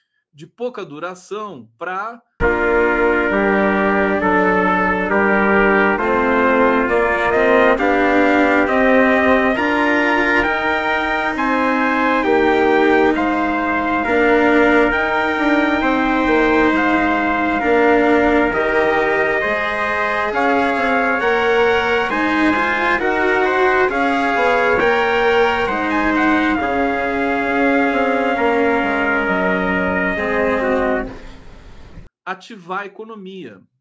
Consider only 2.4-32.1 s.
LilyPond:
<<
  \new Staff \with { instrumentName = "trumpet" } { \time 4/4 \tempo 4 = 67 ais'2 a'4 ais'4 | c''4 d''8 dis''8 f''4 dis''4 | ais''4 g''4 gis''4 g''4 | f''2 g''2 |
f''2 dis''2 | f''4 fis''4 gis''4 fis''4 | f''4 g''4 fis''16 gis''16 fis''8 f''4~ | f''2 dis''2 | }
  \new Staff \with { instrumentName = "trumpet" } { \time 4/4 f'4 g'4 a'4 g'4 | f'2 g'2 | ais'2 c''4 g'4 | c''4 ais'2 c''4~ |
c''4 ais'2 c''4 | cis''2 c''4 ais'8 c''8 | cis''2 c''4 gis'4~ | gis'4 ais'2 gis'8 fis'8 | }
  \new Staff \with { instrumentName = "cello" } { \time 4/4 d'1 | c'4 ais8 c'8 d'4 c'4 | f'4 dis'2.~ | dis'4 d'4 dis'2~ |
dis'4 d'4 g'4 gis'4~ | gis'4 ais'4 dis'8 f'8 fis'4 | gis'4 ais'4 dis'4 cis'4~ | cis'2. c'4 | }
  \new Staff \with { instrumentName = "bassoon" } { \time 4/4 ais4 g4 fis4 g4 | a4 ais4 b4 c'4 | d'4 dis'4 c'4 ais4 | gis4 ais4 dis'8 d'8 c'8 ais8 |
gis4 ais4 dis4 gis4 | cis'8 c'8 ais4 gis4 dis'4 | cis'8 b8 ais4 gis4 cis4 | cis'8 c'8 ais8 gis8 fis4 gis4 | }
>>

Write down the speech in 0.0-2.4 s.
de pouca duração, para